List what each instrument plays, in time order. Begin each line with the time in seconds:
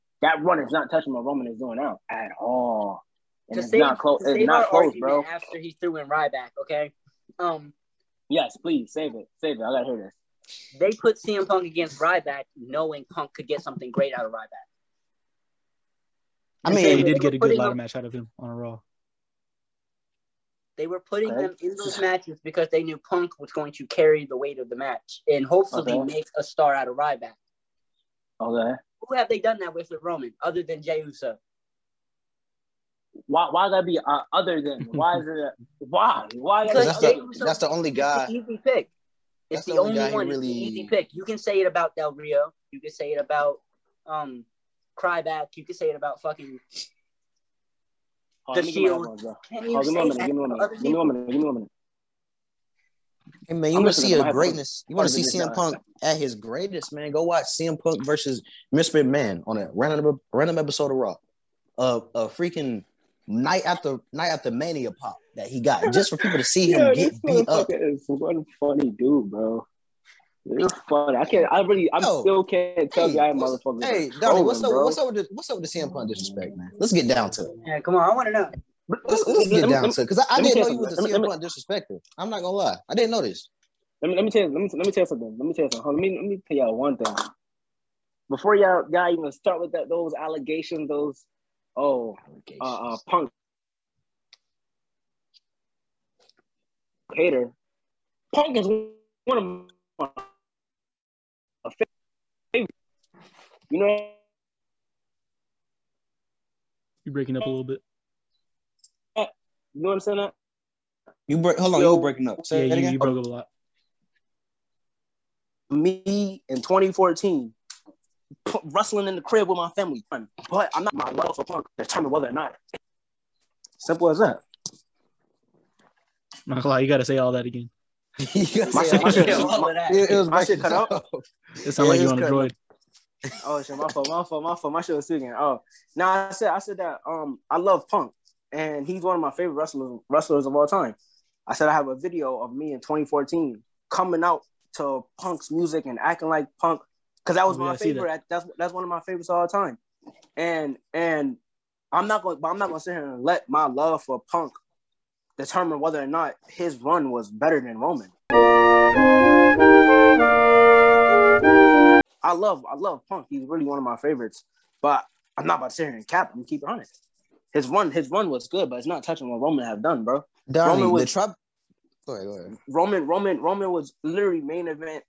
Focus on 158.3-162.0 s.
158.30 tuba A#3, horn F4, saxophone D5, trumpet A#5
158.93 tuba C4, horn D#4, saxophone C5, trumpet G#5
159.20 tuba D4, horn F4
159.54 tuba D#4, horn G4, saxophone A#4, trumpet G5
159.85 horn A4, saxophone C5
160.15 tuba A#3, horn A#4, saxophone D5, trumpet F5
161.08 horn G#4
161.40 tuba D#4, horn G4, saxophone A#4, trumpet G5
161.72 tuba D4, horn F4